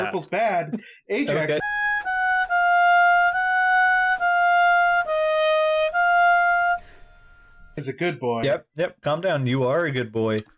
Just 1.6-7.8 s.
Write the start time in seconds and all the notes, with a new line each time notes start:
1.60 G#5
2.04 F#5
2.48 F5
3.32 F#5
4.19 F5
5.05 D#5
5.92 F5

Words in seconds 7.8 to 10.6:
is a good boy. Yep, yep. Calm down. You are a good boy.